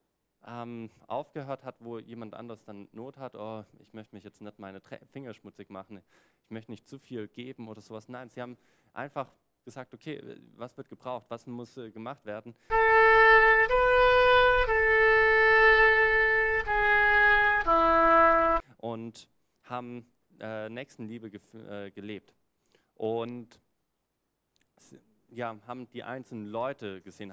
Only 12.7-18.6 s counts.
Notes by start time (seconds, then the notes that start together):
12.70 A4
13.69 B4
14.67 A4
16.66 G#4
17.65 E4